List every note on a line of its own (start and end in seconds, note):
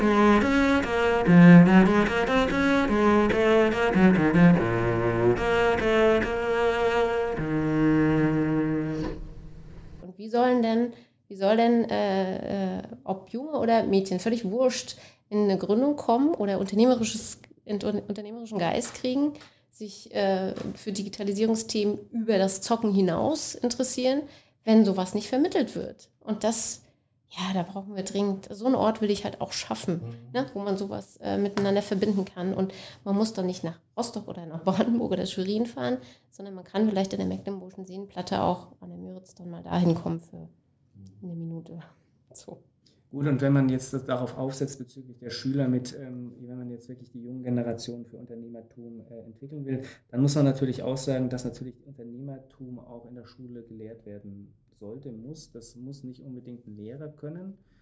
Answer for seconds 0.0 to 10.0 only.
0.00 0.41 G#3
0.41 0.83 C#4
0.84 1.25 A#3
1.27 1.66 F3
1.66 1.86 F#3
1.86 2.06 G#3
2.07 2.27 A#3
2.27 2.48 C4
2.50 2.88 C#4
2.88 3.30 G#3
3.32 3.72 A3
3.72 3.92 A#3
3.94 4.15 F#3
4.16 4.34 D#3
4.34 4.55 F3
4.59 5.36 A#2
5.36 5.78 A#3
5.80 6.21 A3
6.23 7.37 A#3
7.37 9.03 D#3